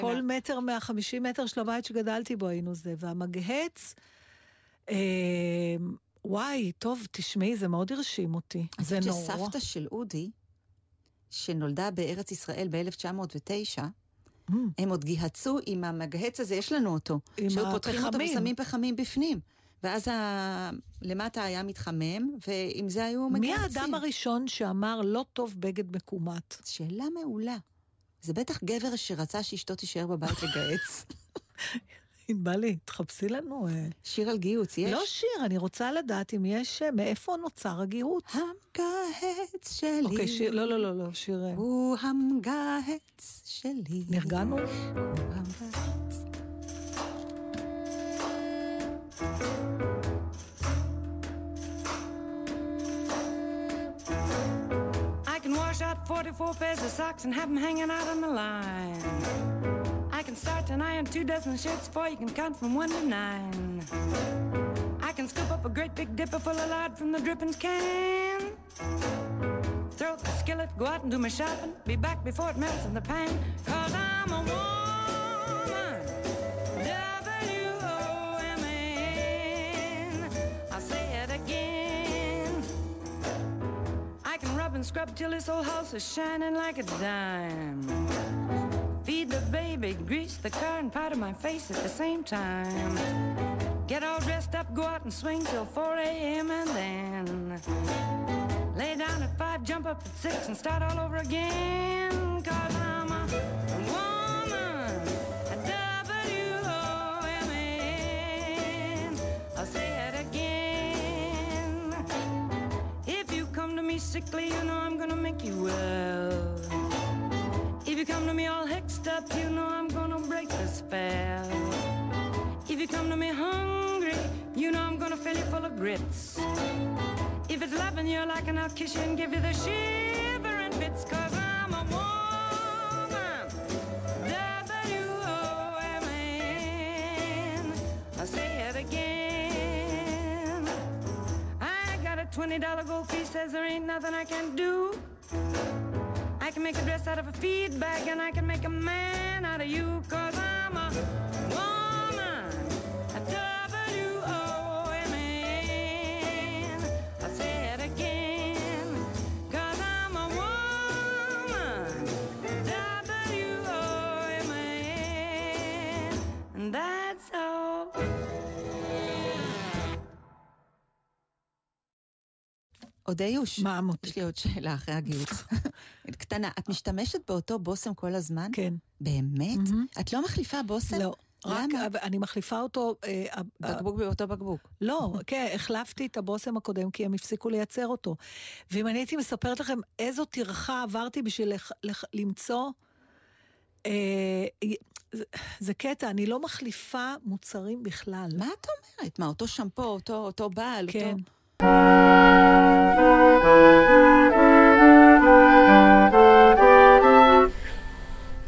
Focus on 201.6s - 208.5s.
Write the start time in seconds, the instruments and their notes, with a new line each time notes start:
201.60 bassoon F#3, clarinet C#4, oboe A#4, flute F#5
202.93 bassoon B3, clarinet D#4, oboe B4
203.39 bassoon E3, clarinet E4, flute G#5
203.85 bassoon B3, clarinet D4
204.29 bassoon C#4, clarinet E4, oboe A4, flute E5
204.75 clarinet D4, bassoon D4, flute F#5
205.19 bassoon B3, oboe B4, flute G5
205.66 bassoon G3
206.10 bassoon A3, clarinet A4, oboe C5, flute F#5
206.55 bassoon B3, clarinet G4, oboe D5, flute G5
207.00 bassoon C4, oboe E5, flute A5
207.24 clarinet F#4